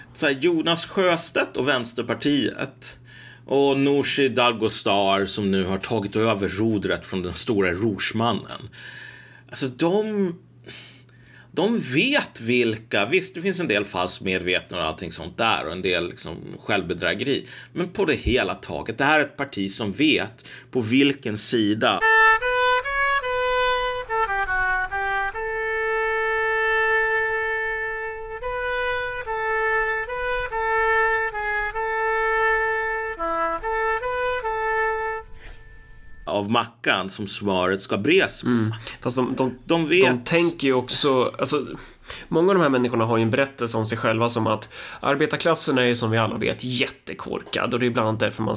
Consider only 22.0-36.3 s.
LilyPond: \new Staff \with { instrumentName = "oboe" } { \time 4/4 \tempo 4 = 145 a'4 b'4 cis''4 b'4~ | b'4 a'8 g'8 fis'4 g'4 | a'1~ | a'2.~ a'8 b'8~ |
b'4. a'2 b'8~ | b'8 a'2 gis'4 a'8~ | a'2. e'4 | a'4 b'4 a'2 | }